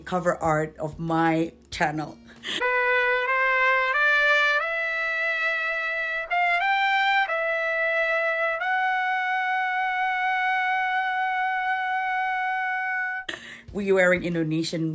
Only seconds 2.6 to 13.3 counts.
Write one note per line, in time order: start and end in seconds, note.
2.60 3.27 B4
3.27 3.93 C5
3.93 4.60 D5
4.60 6.26 E5
6.30 6.60 F5
6.60 7.27 G5
7.28 8.59 E5
8.59 13.26 F#5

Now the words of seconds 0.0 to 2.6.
cover art of my channel.